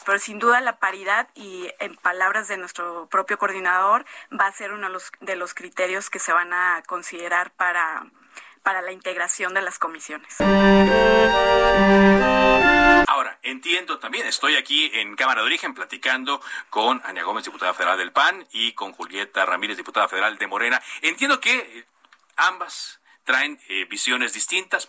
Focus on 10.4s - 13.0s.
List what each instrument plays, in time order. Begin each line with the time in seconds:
10.40 cello G3 G4, clarinet D5, oboe A#5
10.86 cello A3, clarinet C5
11.30 cello A#3, clarinet D5
11.76 cello G3
12.18 cello C4, clarinet D#5, oboe A5
12.60 cello D4 F4, clarinet F5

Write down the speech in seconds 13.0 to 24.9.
Ahora, entiendo también, estoy aquí en Cámara de Origen platicando con Ania Gómez, diputada federal del PAN, y con Julieta Ramírez, diputada federal de Morena. Entiendo que eh, ambas traen eh, visiones distintas.